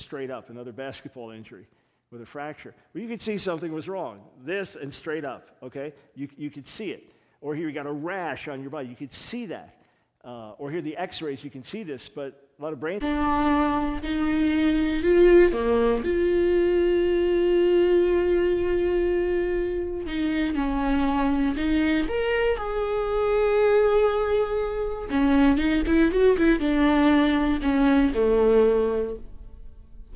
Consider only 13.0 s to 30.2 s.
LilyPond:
\new Staff \with { instrumentName = "viola" } { \time 4/4 \tempo 4 = 119 d'2 dis'2 | f'4 ais4 f'2~ | f'1~ | f'2 dis'4 cis'4~ |
cis'4 dis'4 ais'4 gis'4~ | gis'1 | cis'4 dis'8 e'8 fis'8 e'8 d'4~ | d'4 cis'4 a2 | }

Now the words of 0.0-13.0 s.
straight up, another basketball injury with a fracture. Well, you could see something was wrong. This and straight up, okay? You, you could see it. Or here you got a rash on your body. You could see that. Uh, or here the x rays, you can see this, but a lot of brain